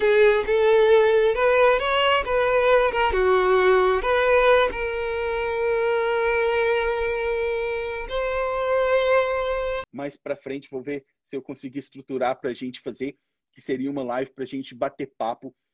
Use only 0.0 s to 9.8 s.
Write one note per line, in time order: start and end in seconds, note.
0.00 0.44 G#4
0.46 1.34 A4
1.34 1.79 B4
1.79 2.23 C#5
2.25 2.91 B4
2.91 3.12 A#4
3.12 4.02 F#4
4.02 4.69 B4
4.71 8.07 A#4
8.08 9.84 C5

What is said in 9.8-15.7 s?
mais para frente. Vou ver se eu conseguir estruturar para a gente fazer, que seria uma live para a gente bater papo